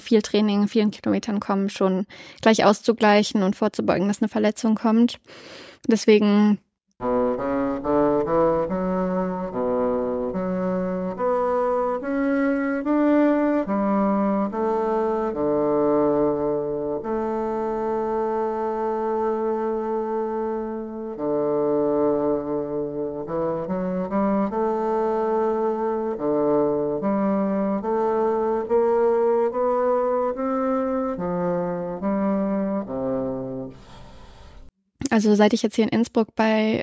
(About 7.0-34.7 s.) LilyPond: \new Staff \with { instrumentName = "bassoon" } { \time 4/4 \tempo 4 = 72 b,8 cis8 d8 e8 fis4 b,4 | fis4 b4 cis'4 d'4 | g4 a4 d2 | a1~ |
a4 d2~ d8 e8 | fis8 g8 a2 d4 | g4 a4 ais4 b4 | c'4 f4 g4 c4 | }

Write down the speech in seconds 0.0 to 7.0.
viel Training, vielen Kilometern kommen, schon gleich auszugleichen und vorzubeugen, dass eine Verletzung kommt. Deswegen,